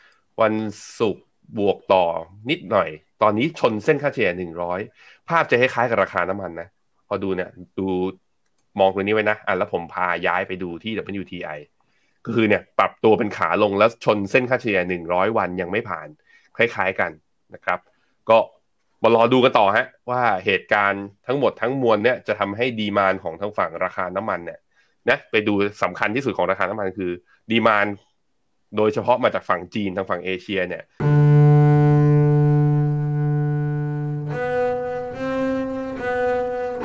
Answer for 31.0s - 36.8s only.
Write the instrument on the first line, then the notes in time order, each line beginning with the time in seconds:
double bass
31.00 D3
34.32 B3
35.14 C4
35.98 B3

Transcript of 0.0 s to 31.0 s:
วันศุกร์บวกต่อนิดหน่อยตอนนี้ชนเส้นค่าเฉลี่ยหนึ่งร้อยภาพจะคล้ายๆกับราคาน้ำมันนะพอดูเนี่ยดู มองตัวนี้ไว้นะ อะแล้วผมพาย้ายไปดูที่ WTI ก็คือเนี่ยปรับตัวเป็นขาลงแล้วชนเส้นค่าเฉลี่ยหนึ่งร้อยวันยังไม่ผ่านคล้ายๆกันนะครับก็ มารอดูกันต่อฮะว่าเหตุการณ์ทั้งหมดทั้งมวลเนี่ยจะทำให้ demand ของทางฝั่งราคาน้ำมันเนี่ย นะไปดูสำคัญที่สุดของราคาน้ำมันคือ demand โดยเฉพาะมาจากฝั่งจีนทางฝั่งเอเชียเนี่ย